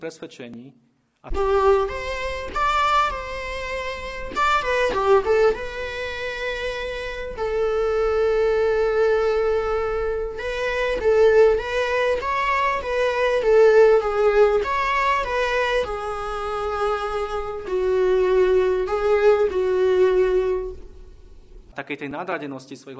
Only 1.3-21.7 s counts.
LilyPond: \new Staff \with { instrumentName = "viola" } { \time 4/4 \tempo 4 = 99 g'4 c''4 d''4 c''4~ | c''4 d''8 b'8 g'8 a'8 b'4~ | b'2 a'2~ | a'2. b'4 |
a'4 b'4 cis''4 b'4 | a'4 gis'4 cis''4 b'4 | gis'2. fis'4~ | fis'4 gis'4 fis'2 | }